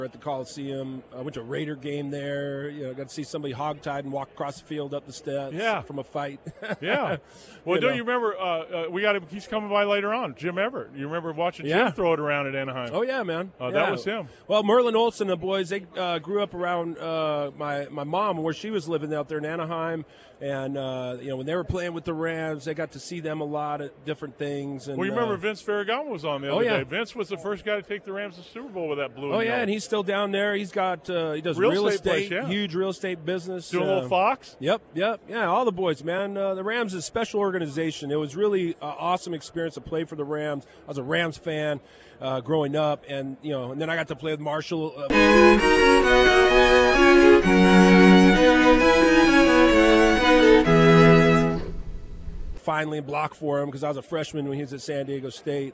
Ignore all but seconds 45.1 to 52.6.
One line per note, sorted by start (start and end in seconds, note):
45.10 45.58 G#3
45.10 45.33 D#4
45.10 45.56 B4
45.10 45.58 G#5
45.33 45.56 F4
45.57 45.80 D#4
45.57 46.96 F#4
45.57 46.03 A#4
45.57 46.03 A#5
45.80 46.02 C#4
46.02 46.25 B3
46.02 46.93 D#5
46.02 46.49 F#5
46.27 46.48 A#3
46.48 46.94 B3
46.48 47.41 G#5
46.93 47.40 C#4
46.93 47.42 F4
46.93 47.17 C#5
47.20 47.43 G#4
47.41 48.36 F#3
47.41 48.33 C#4
47.41 48.35 A#4
47.41 48.79 F#5
48.33 48.80 B3
48.33 48.79 D#4
48.33 49.26 B4
48.79 49.03 E4
48.79 50.20 E4
48.79 49.71 G#5
49.04 49.26 D#4
49.26 49.46 C#4
49.26 50.19 C#5
49.46 49.69 B3
49.70 50.16 A3
49.70 50.64 F#5
50.18 50.64 B3
50.18 50.64 D#4
50.18 50.40 B4
50.40 50.63 A4
50.64 51.58 E3
50.64 51.57 B3
50.64 51.57 G#4
50.64 51.56 E5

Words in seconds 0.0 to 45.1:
at the Coliseum. I went to a Raider game there. You know, got to see somebody hogtied and walk across the field up the steps. Yeah. from a fight. Yeah. Well, You don't know. you remember? Uh, uh, we got him. He's coming by later on. Jim Everett. You remember watching Yeah. Jim throw it around at Anaheim? Oh yeah, man. Oh, that was him. Well, Merlin Olsen, and the boys, they uh, grew up around uh, my my mom where she was living out there in Anaheim, and uh, you know when they were playing with the Rams, they got to see them a lot at different things. And Well, you remember uh, Vince Ferragamo was on the Oh, other yeah. day. Vince was the first guy to take the Rams to the Super Bowl with that blue. Oh and yeah, and he's still down there. He's got uh, he does Real real, estate place, yeah. huge real estate business. doing a uh, little Fox. Yep, yep, yeah. All the boys, man. Uh, the Rams is a special organization. It was really an awesome experience to play for the Rams. I was a Rams fan uh, growing up, and you know, and then I got to play with Marshall uh,